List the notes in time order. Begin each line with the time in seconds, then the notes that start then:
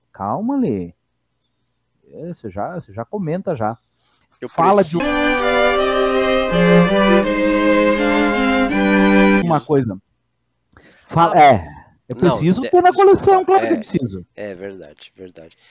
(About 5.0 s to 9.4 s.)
5.00 B3 D4 D5 G5
5.38 G4 F5
5.74 C4 D#5
6.15 C5
6.50 F3 G#4 D5
6.88 G3 G4 B4
7.07 F4
7.22 G#3 D#4 C5
7.97 D4 F5
8.34 C4
8.68 G3 D4 B4 G5